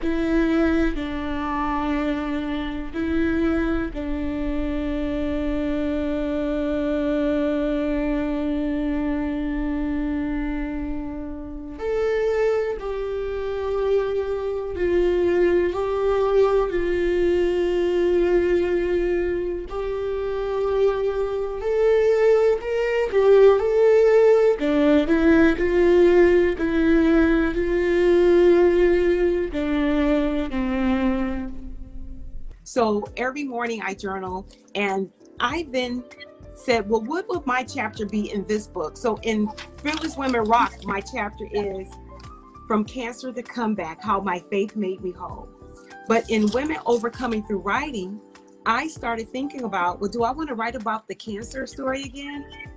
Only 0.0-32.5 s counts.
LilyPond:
\new Staff \with { instrumentName = "viola" } { \time 4/4 \tempo 4 = 61 e'4 d'2 e'4 | d'1~ | d'1 | a'4 g'2 f'4 |
g'4 f'2. | g'2 a'4 ais'8 g'8 | a'4 d'8 e'8 f'4 e'4 | f'2 d'4 c'4 | }